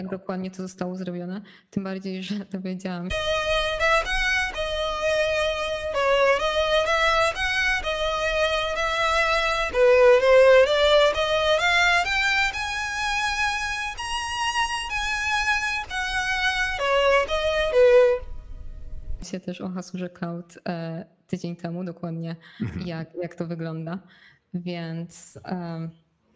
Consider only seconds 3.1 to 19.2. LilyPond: \new Staff \with { instrumentName = "violin" } { \time 4/4 \tempo 4 = 127 dis''4. e''8 fis''4 dis''4~ | dis''2 cis''4 dis''4 | e''4 fis''4 dis''2 | e''2 b'4 c''4 |
d''4 dis''4 f''4 g''4 | gis''2. ais''4~ | ais''4 gis''2 fis''4~ | fis''4 cis''4 dis''4 b'4 | }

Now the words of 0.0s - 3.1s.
jak dokładnie to zostało zrobione. Tym bardziej, że dowiedziałam